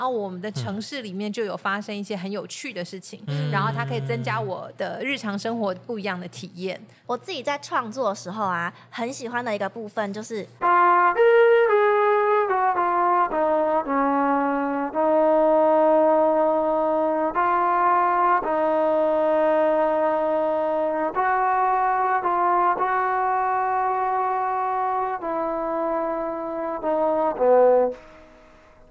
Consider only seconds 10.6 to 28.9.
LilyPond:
\new Staff \with { instrumentName = "trombone" } { \time 4/4 \tempo 4 = 111 f'4 ais'4 gis'4. fis'8 | f'4 dis'4 cis'2 | dis'1~ | dis'8 f'2 dis'4.~ |
dis'2.~ dis'8 fis'8~ | fis'4. f'4 fis'4.~ | fis'2. e'4~ | e'2 dis'4 b4 | }